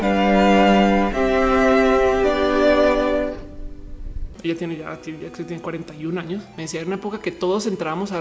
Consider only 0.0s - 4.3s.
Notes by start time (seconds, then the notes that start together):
0.00 G3 D4 B4 F5
1.12 C4 G4 E5
2.22 B3 D4 D5